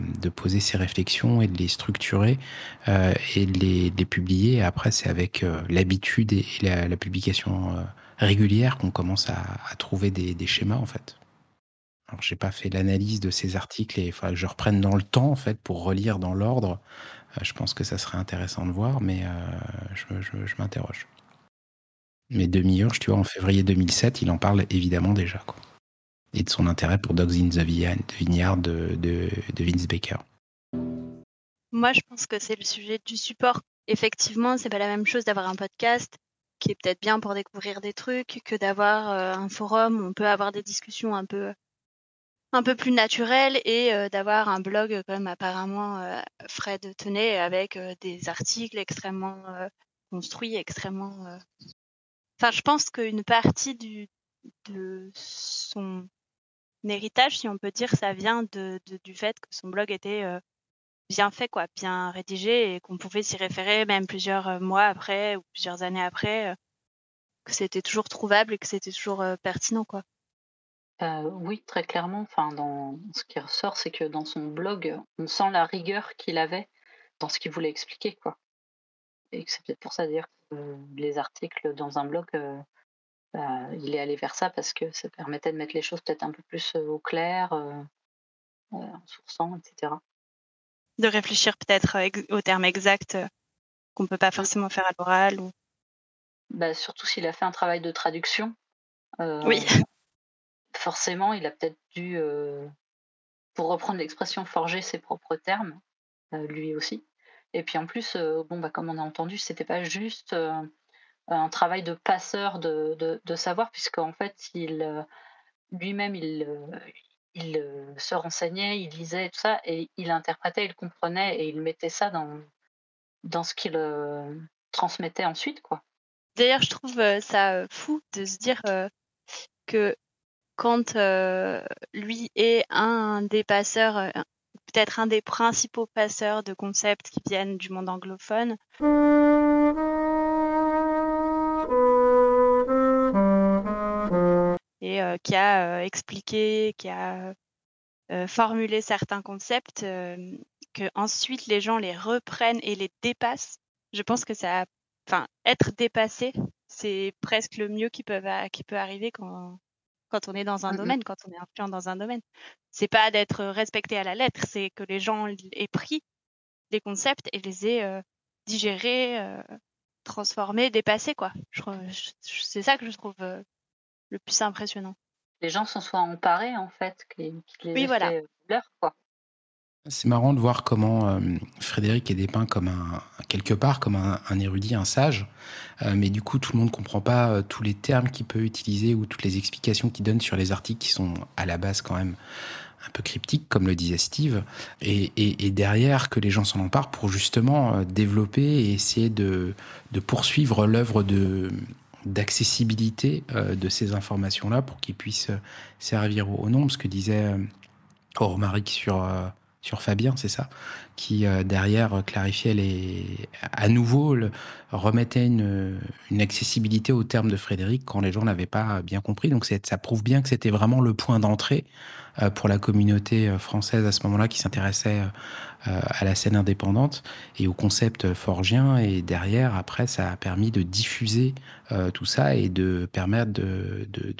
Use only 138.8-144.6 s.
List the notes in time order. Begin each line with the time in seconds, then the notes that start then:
138.80 D4
139.74 D#4
141.68 B3
142.66 C4
143.12 G3
143.64 G#3
144.09 F3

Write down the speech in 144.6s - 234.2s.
et euh, qui a euh, expliqué, qui a euh, formulé certains concepts, euh, que ensuite les gens les reprennent et les dépassent. Je pense que ça, enfin, être dépassé, c'est presque le mieux qui peut, qui peut arriver quand, quand on est dans un Mhm. domaine, quand on est influent dans un domaine. C'est pas d'être respecté à la lettre, c'est que les gens aient pris les concepts et les aient euh, digérés, euh, transformés, dépassés, quoi. Je trouve- je- C'est ça que je trouve euh, le plus impressionnant. Les gens s'en soient emparés, en fait, qu'ils les Oui, voilà. fait leur, quoi. C'est marrant de voir comment euh, Frédéric est dépeint comme un quelque part comme un, un érudit, un sage, euh, mais du coup tout le monde comprend pas euh, tous les termes qu'il peut utiliser ou toutes les explications qu'il donne sur les articles qui sont à la base quand même un peu cryptiques, comme le disait Steve, et, derrière que les gens s'en emparent pour justement développer et essayer de, poursuivre l'œuvre de d'accessibilité euh, de ces informations-là pour qu'ils puissent servir au nombre, ce que disait euh, Romaric sur euh, sur Fabien, c'est ça, qui euh, derrière clarifiait les, à nouveau remettait une, accessibilité au terme de Frédéric quand les gens n'avaient pas bien compris. Donc ça prouve bien que c'était vraiment le point d'entrée euh, pour la communauté euh, française à ce moment-là qui s'intéressait euh, à la scène indépendante et au concept forgien. Et derrière, après, ça a permis de diffuser euh, tout ça et de permettre de,